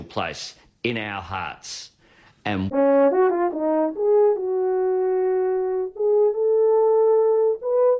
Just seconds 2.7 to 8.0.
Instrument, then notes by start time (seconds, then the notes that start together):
horn
2.71 C#4
3.11 F#4
3.30 F4
3.52 D#4
3.95 G#4
4.36 F#4
5.95 G#4
6.33 A4
7.61 B4